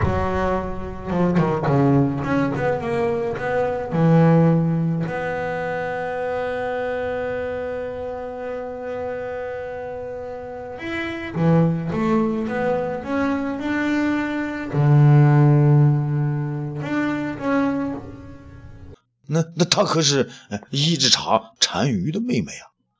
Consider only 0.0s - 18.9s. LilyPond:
\new Staff \with { instrumentName = "double bass" } { \time 4/4 \tempo 4 = 107 fis2 f8 dis8 cis4 | cis'8 b8 ais4 b4 e4~ | e4 b2.~ | b1~ |
b2.~ b16 e'8.~ | e'16 e4 a4 b4 cis'8.~ | cis'16 d'2 d4.~ d16~ | d2 d'4 cis'4 | }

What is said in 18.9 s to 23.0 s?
那那他可是一只茶单于的妹妹啊！